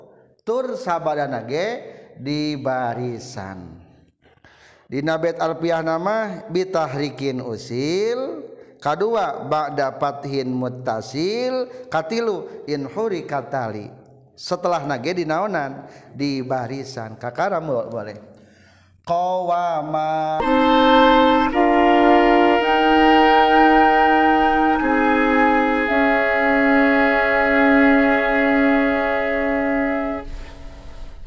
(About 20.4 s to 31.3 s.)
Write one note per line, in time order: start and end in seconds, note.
20.40 21.52 C4
20.40 21.50 D#4
20.40 21.49 C5
20.40 21.51 A5
21.51 22.59 D4
21.51 22.60 F4
21.51 24.78 A#4
21.51 22.61 F5
22.59 24.77 D#4
22.59 25.87 D#4
22.59 24.77 G5
24.77 25.88 C4
24.77 30.26 G#4
24.77 25.86 G#5
25.87 30.24 C#4
25.87 30.25 C#4
25.87 30.23 E5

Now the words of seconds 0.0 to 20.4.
tur sabada nage di barisan. Dina bet alpiah nama bitahrikin usil kedua ba'da fathin muttasil katilu in huri katali. Setelah nage dinaonan di barisan kakara boleh. Qawama